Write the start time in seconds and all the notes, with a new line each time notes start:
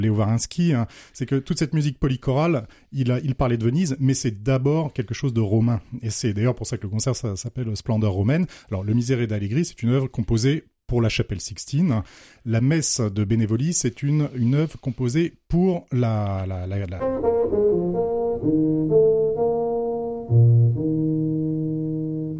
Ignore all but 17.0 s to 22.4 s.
17.00 C4
17.23 A#3
17.51 G#3
17.71 F3
17.93 A#3
18.43 D#3
18.89 A3
19.36 A#3
20.29 A#2
20.75 D#3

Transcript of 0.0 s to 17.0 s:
Léo Varinsky, hein, c'est que toute cette musique polychorale, il, a, il parlait de Venise, mais c'est d'abord quelque chose de romain. Et c'est d'ailleurs pour ça que le concert s'appelle Splendeur romaine. Alors le Miserere d'Allegri, c'est une œuvre composée pour la chapelle Sixtine. La messe de Bénévolie, c'est une, une œuvre composée pour la,